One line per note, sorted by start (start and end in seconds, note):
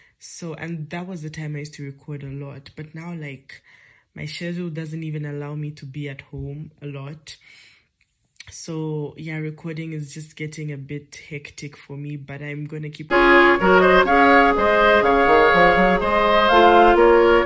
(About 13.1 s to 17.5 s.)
13.10 13.56 C#4
13.10 13.59 F4
13.10 13.58 G#4
13.10 13.78 C#5
13.60 14.04 F#3
13.60 14.06 F#4
13.60 13.81 A#4
13.78 14.05 C5
13.78 14.02 D#5
14.04 14.52 C#4
14.04 16.48 G#4
14.04 14.53 C#5
14.04 14.54 F5
14.56 15.02 G#3
14.56 15.03 C5
14.56 15.03 D#5
15.02 15.26 C#3
15.02 15.99 C#5
15.02 16.00 F5
15.26 15.51 D#3
15.53 15.76 F3
15.76 16.00 F#3
15.99 16.49 G#3
15.99 16.96 C5
15.99 16.48 D#5
16.48 16.95 A3
16.48 17.46 F4
16.48 16.96 F5
16.95 17.43 A#3
16.95 17.45 A#4
16.95 17.46 C#5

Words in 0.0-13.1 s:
So and that was the time I used to record a lot. But now like my schedule doesn't even allow me to be at home a lot. So yeah, recording is just getting a bit hectic for me, but I'm gonna keep